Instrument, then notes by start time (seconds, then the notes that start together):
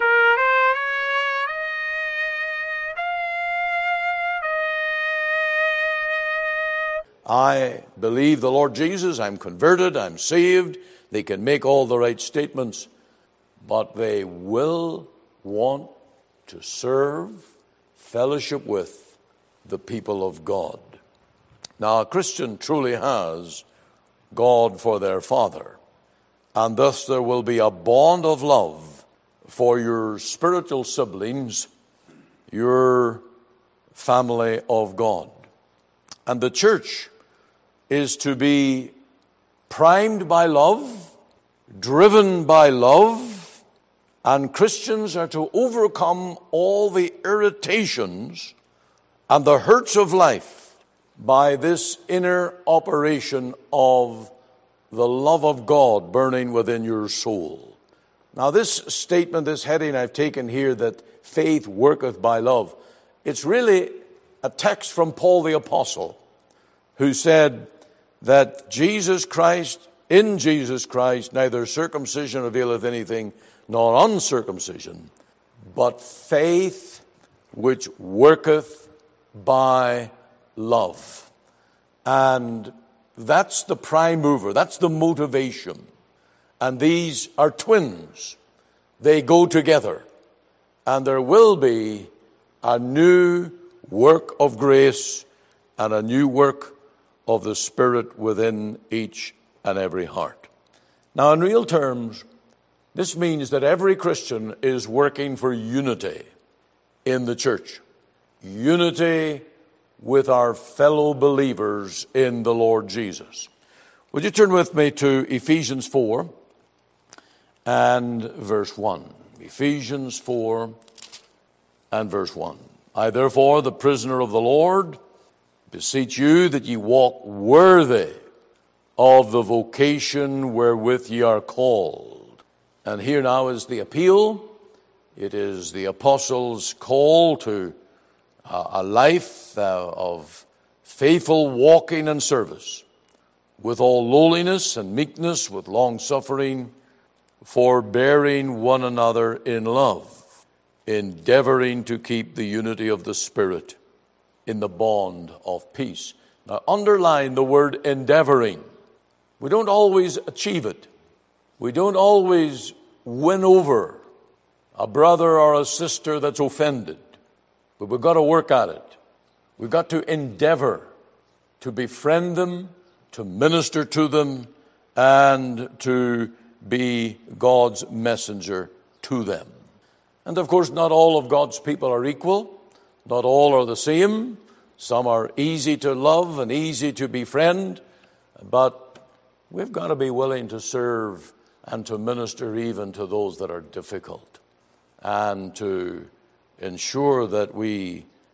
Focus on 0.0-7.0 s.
trumpet
0.00 A#4
0.37 C5
0.74 C#5
1.46 D#5
2.96 F5
4.41 D#5